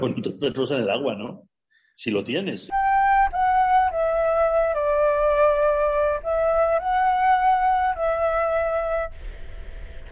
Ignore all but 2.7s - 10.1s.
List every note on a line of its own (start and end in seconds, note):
2.70 3.28 G5
3.32 3.90 F#5
3.91 4.74 E5
4.74 6.20 D5
6.23 6.79 E5
6.79 7.95 F#5
7.95 9.11 E5